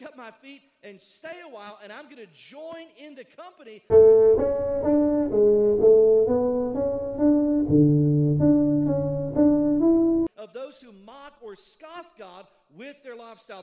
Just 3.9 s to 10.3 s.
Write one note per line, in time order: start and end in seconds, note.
3.90 4.37 A3
4.37 4.83 C#4
4.83 5.30 D4
5.30 5.78 G#3
5.80 6.27 A3
6.27 6.74 B3
6.74 7.18 C#4
7.18 7.65 D4
7.68 8.39 D3
8.39 8.86 D4
8.86 9.33 C#4
9.35 9.80 D4
9.80 10.27 E4